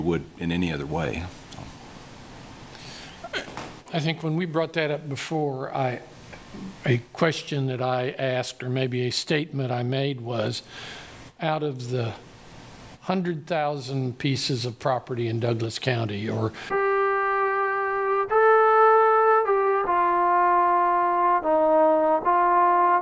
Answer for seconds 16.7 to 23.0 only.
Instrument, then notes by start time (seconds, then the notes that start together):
trombone
16.70 G4
18.30 A4
19.45 G4
19.86 F4
21.42 D#4
22.24 F4